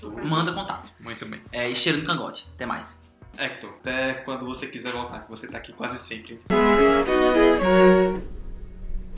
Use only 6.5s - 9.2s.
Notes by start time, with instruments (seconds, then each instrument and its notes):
6.50 cello G#3, viola B3, violin G#4 E5
6.77 cello A#3, viola C#4
7.05 cello B3, viola D#4, violin F#4 D#5
7.32 viola E4, violin G#4
7.58 cello F#3, viola F#4, violin A#4 C#5